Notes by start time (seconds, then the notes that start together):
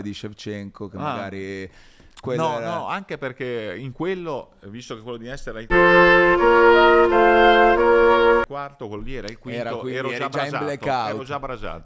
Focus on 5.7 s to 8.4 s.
5.70 F3 F4 A4 C5
6.37 A#3 A#4 C#5
6.72 D#5
7.09 A3 C5 F5
7.75 A#3 A#4 C#5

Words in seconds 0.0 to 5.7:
di Shevchenko, che Ah. magari. Quello No, era- no, anche perché in quello, visto che quello di Nesta era il